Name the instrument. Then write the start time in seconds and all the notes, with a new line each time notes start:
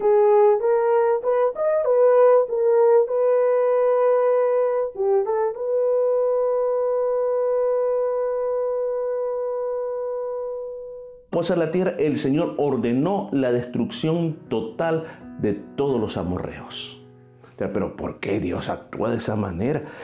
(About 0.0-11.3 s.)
horn
0.00 G#4
0.59 A#4
1.23 B4
1.55 D#5
1.84 B4
2.49 A#4
3.07 B4
4.95 G4
5.25 A4
5.54 B4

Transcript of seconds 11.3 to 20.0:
poseer la tierra, el Señor ordenó la destrucción total de todos los amorreos. Pero ¿por qué Dios actúa de esa manera?